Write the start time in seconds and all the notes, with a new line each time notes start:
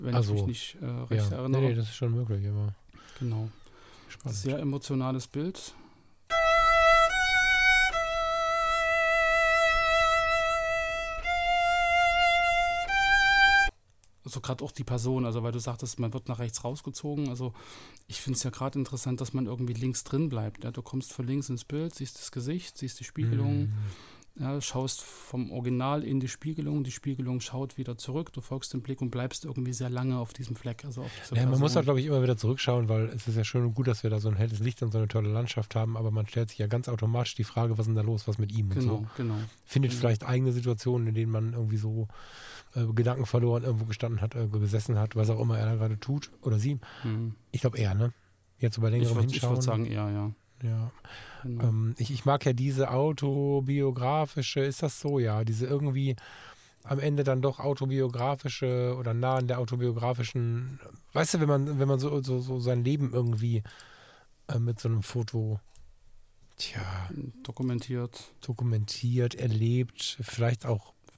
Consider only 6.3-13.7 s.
6.30 E5
7.09 F#5
7.92 E5
11.24 F5
12.87 G5